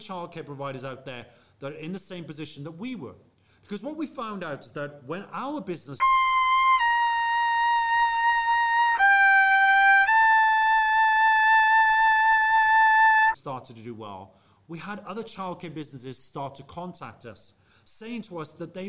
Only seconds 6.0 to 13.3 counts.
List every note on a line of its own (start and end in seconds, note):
6.00 6.79 C6
6.79 8.98 A#5
8.98 10.06 G5
10.06 13.33 A5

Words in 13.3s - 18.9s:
started to do well, we had other childcare businesses start to contact us saying to us that they